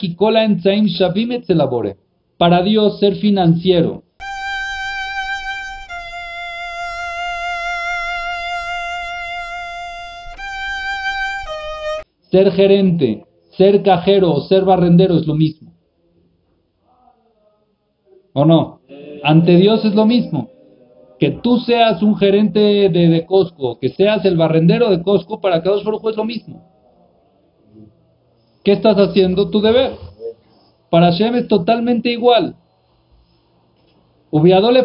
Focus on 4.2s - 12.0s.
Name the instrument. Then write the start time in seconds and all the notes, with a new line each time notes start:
violin
4.20 G5
5.88 F5
10.37 G5
11.46 D#5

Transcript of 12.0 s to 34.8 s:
ser gerente, ser cajero o ser barrendero es lo mismo. ¿O no? Ante Dios es lo mismo. Que tú seas un gerente de, Costco, que seas el barrendero de Costco, para cada Baruj es lo mismo. ¿Qué estás haciendo? Tu deber. Para Hashem es totalmente igual. Ubiadole